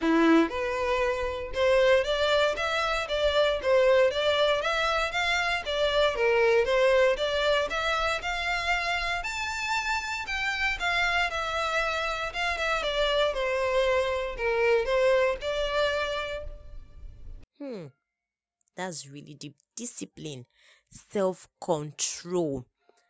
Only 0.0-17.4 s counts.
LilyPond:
\new Staff \with { instrumentName = "violin" } { \time 4/4 \tempo 4 = 117 e'4 b'2 c''4 | d''4 e''4 d''4 c''4 | d''4 e''4 f''4 d''4 | ais'4 c''4 d''4 e''4 |
f''2 a''2 | g''4 f''4 e''2 | f''8 e''8 d''4 c''2 | ais'4 c''4 d''2 | }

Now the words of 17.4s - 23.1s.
Hmm, that's really deep. Discipline, self control,